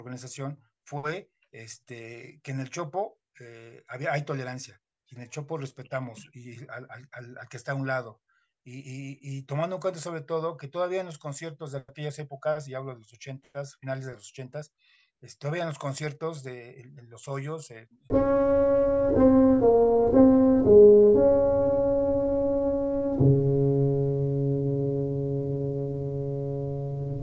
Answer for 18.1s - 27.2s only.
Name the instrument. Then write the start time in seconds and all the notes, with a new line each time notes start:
tuba
18.11 C#4
19.14 C4
19.61 A#3
20.13 C4
20.65 G#3
21.14 C#4
23.19 C#3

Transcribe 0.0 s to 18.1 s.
organización, fue este, que en el Chopo había, hay tolerancia, y en el Chopo respetamos y al, al que está a un lado y, tomando en cuenta sobre todo que todavía en los conciertos de aquellas épocas, y hablo de los ochentas, finales de los ochentas, todavía en los conciertos de los hoyos,